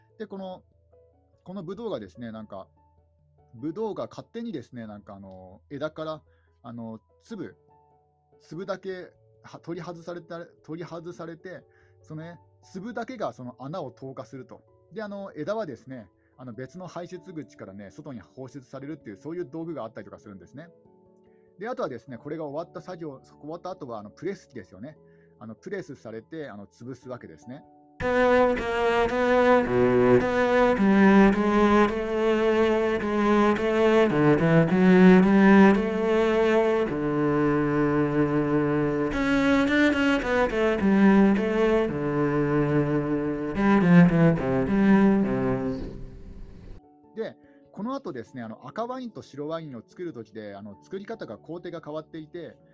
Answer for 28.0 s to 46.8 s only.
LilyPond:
\new Staff \with { instrumentName = "cello" } { \time 4/4 \tempo 4 = 108 b4 ais4 b4 b,4 | b4 g4 gis4 a4~ | a4 gis4 a4 d8 e8 | fis4 g4 a2 |
d1 | cis'4 d'8 cis'8 b8 a8 g4 | a4 d2. | g8 f8 e8 c8 g4 c4 | }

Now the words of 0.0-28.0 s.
で、このこのブドウがですね、なんか、ブドウが勝手にですね、なんかあの枝からあの粒、粒だけ取り外された取り外されて、そのね、粒だけがその穴を透過すると。で、あの枝はですね、あの別の排出口からね、外に放出されるっていう、そういう道具があったりとかするんですね。で、あとはですね、これが終わった作業、終わった後はあのプレス機ですよね。あのプレスされてあの潰すわけですね。